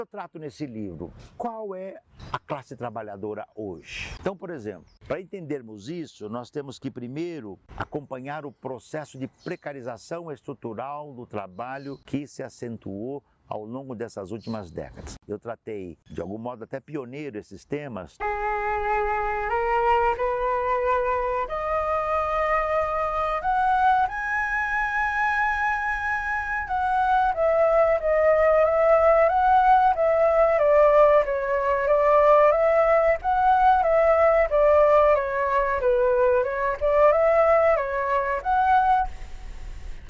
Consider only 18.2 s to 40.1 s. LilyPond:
\new Staff \with { instrumentName = "flute" } { \time 4/4 \tempo 4 = 92 gis'2 ais'4 b'4~ | b'4 dis''2. | fis''4 gis''2.~ | gis''4 fis''4 e''4 dis''4 |
e''4 fis''4 e''4 d''4 | cis''4 d''4 e''4 fis''4 | e''4 d''4 cis''4 b'4 | cis''8 d''8 e''4 cis''4 fis''4 | }